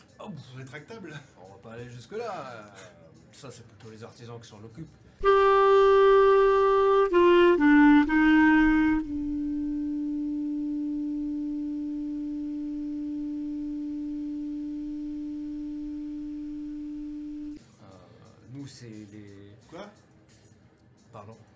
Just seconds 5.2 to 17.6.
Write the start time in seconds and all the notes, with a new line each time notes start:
5.23 G4
7.10 F4
7.57 D4
8.06 D#4
9.01 D4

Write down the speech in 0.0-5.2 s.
Oh, rétractables on va pas aller jusque-là. euh, ça, c'est plutôt les artisans qui s'en occupent.